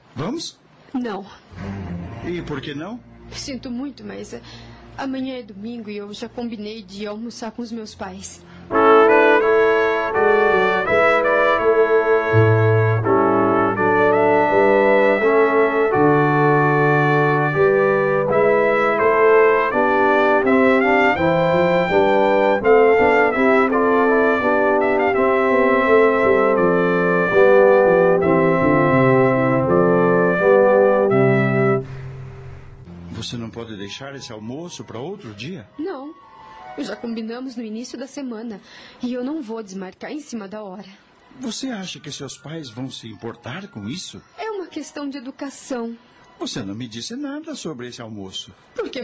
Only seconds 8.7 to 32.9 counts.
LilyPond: <<
  \new Staff \with { instrumentName = "trumpet" } { \time 4/4 \tempo 4 = 83 a'8 b'8 cis''4 d''4 e''8 d''8 | cis''2 a'4 d''8 e''8~ | e''2 d''2~ | d''4~ d''16 e''4 c''4 d''8.~ |
d''16 e''8 f''8 g''2 f''8.~ | f''16 e''8 d''4. e''16 f''16 e''4~ e''16~ | e''8. d''2~ d''16 e''4~ | e''4 d''2 e''4 | }
  \new Staff \with { instrumentName = "horn" } { \time 4/4 e'4 a'2 b'4 | a'2 e'4 a'4 | b'4 a'2.~ | a'16 b'2 a'4 g'8.~ |
g'4~ g'16 c''4 b'4 a'8.~ | a'16 g'8 a'4 g'2 a'16~ | a'4.~ a'16 g'4.~ g'16 f'8 | g'8 e'8 a'4 g'2 | }
  \new Staff \with { instrumentName = "trombone" } { \time 4/4 cis'8 d'8 e'4 fis'4 e'4~ | e'2 cis'4 d'4~ | d'4 cis'4 fis'2~ | fis'16 g'4 e'2 d'8.~ |
d'16 c'8 d'8 e'4 d'4 c'8 d'16~ | d'16 e'8 f'8 e'8 d'4 c'4~ c'16~ | c'4.~ c'16 b4~ b16 c'4~ | c'2 b4 g4 | }
  \new Staff \with { instrumentName = "tuba" } { \time 4/4 a2 gis8 fis8 gis4 | a4 a,4 g4 fis4 | g4 a4 d2~ | d16 g4 gis4 a4 b8.~ |
b16 c'4 e8 f8 g4 a8 b16~ | b16 c'4. b4 c'8 b8 a16~ | a16 g8 f4 g8. f8 e8 d8 | c4 f4 g4 c4 | }
>>